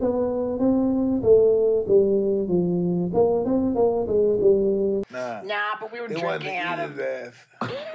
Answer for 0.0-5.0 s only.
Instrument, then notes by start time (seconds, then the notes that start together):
tuba
0.00 B3
0.59 C4
1.22 A3
1.87 G3
2.48 F3
3.13 A#3
3.44 C4
3.75 A#3
4.07 G#3
4.40 G3